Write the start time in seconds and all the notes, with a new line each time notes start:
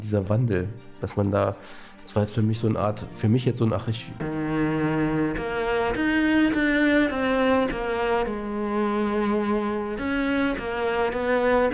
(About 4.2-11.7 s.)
4.20 D#3
5.37 A#3
5.95 D#4
6.54 D4
7.10 C4
7.70 A#3
8.25 G#3
9.98 C#4
10.58 A#3
11.12 B3